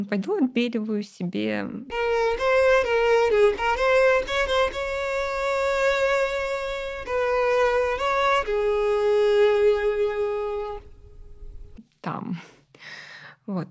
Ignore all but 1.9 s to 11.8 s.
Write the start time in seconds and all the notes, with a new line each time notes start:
1.90 A#4
2.38 C5
2.83 A#4
3.30 G#4
3.57 A#4
3.76 C5
4.27 C#5
4.46 C5
4.72 C#5
7.06 B4
7.98 C#5
8.45 G#4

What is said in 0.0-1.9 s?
Пойду отбеливаю себе